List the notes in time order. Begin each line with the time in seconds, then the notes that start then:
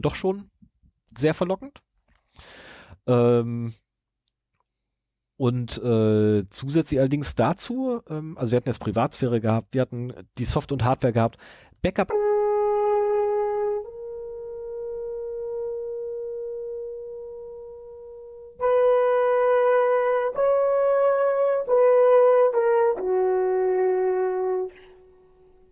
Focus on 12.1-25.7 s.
12.10 G#4
13.84 A#4
18.59 B4
20.35 C#5
21.67 B4
22.53 A#4
22.97 F#4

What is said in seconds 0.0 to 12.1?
doch schon sehr verlockend. Ähm, und äh, zusätzlich allerdings dazu, ähm, also wir hatten jetzt Privatsphäre gehabt, wir hatten die Soft- und Hardware gehabt. Backup